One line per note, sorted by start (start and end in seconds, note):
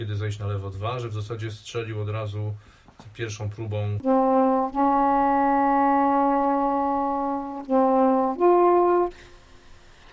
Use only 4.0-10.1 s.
4.00 4.70 C4
4.70 7.63 C#4
7.65 8.36 C4
8.36 9.09 F4